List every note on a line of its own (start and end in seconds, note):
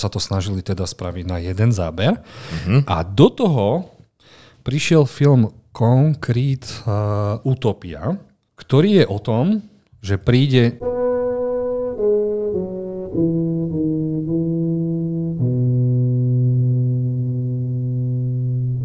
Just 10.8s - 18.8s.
10.81 11.96 B3
11.96 12.53 G#3
12.53 13.10 F#3
13.13 13.70 E3
13.70 14.26 D#3
14.26 15.38 E3
15.38 18.85 B2